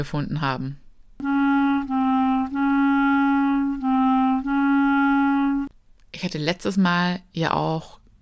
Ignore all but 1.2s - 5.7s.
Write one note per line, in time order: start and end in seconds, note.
1.20 1.84 C#4
1.85 2.49 C4
2.51 3.78 C#4
3.78 4.42 C4
4.42 5.67 C#4